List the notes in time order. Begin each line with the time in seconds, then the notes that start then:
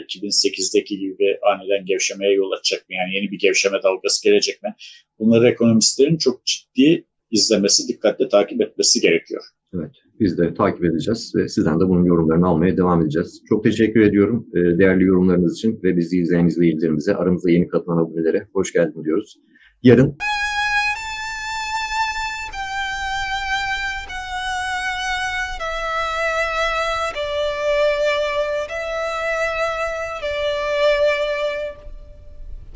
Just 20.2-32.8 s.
20.20 G#5
20.95 A5
22.52 G5
24.08 F#5
25.59 E5
27.14 D5
28.69 E5
30.21 D5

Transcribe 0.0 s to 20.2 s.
2008'deki gibi aniden gevşemeye yol açacak mı? Yani yeni bir gevşeme dalgası gelecek mi? Bunları ekonomistlerin çok ciddi izlemesi, dikkatle takip etmesi gerekiyor. Evet, biz de takip edeceğiz ve sizden de bunun yorumlarını almaya devam edeceğiz. Çok teşekkür ediyorum e, değerli yorumlarınız için ve bizi izleyen izleyicilerimize, aramızda yeni katılan abonelere hoş geldin diyoruz. Yarın